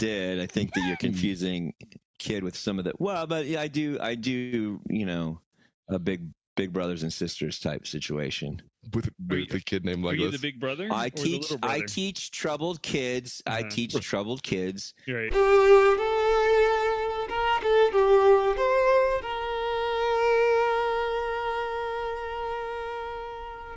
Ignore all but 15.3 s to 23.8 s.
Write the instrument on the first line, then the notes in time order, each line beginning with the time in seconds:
violin
15.32 G4
15.97 A4
17.28 A#4
17.62 A4
17.92 G4
18.56 C5
19.21 A#4